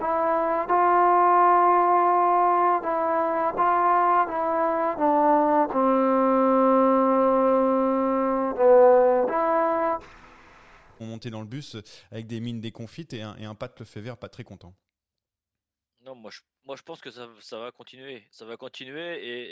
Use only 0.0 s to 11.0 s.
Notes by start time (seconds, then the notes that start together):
0.00 E4
0.68 F4
2.82 E4
3.57 F4
4.27 E4
4.97 D4
5.72 C4
8.56 B3
9.28 E4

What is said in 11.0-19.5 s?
montés dans le bus avec des mines déconfites et un, et un Pat Lefebvre pas très content. Non, moi je, moi je pense que ça, ça va continuer. Ça va continuer